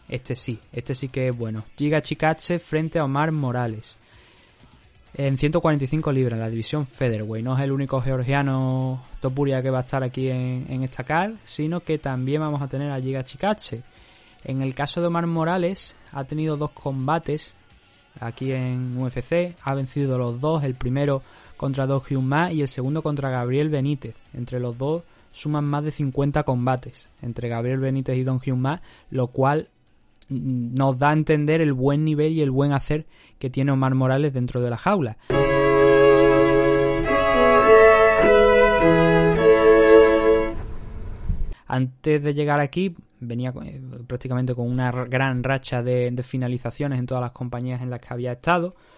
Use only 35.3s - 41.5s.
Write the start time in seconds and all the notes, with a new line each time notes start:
35.30 C#3 E4 G#4 C#5
37.04 C#4 G#4 C#5 E5
37.34 B3
37.62 A3 A4
38.20 G#3 B4
38.26 B4
38.80 E3 G#4
39.34 A3 E4 A4 C#5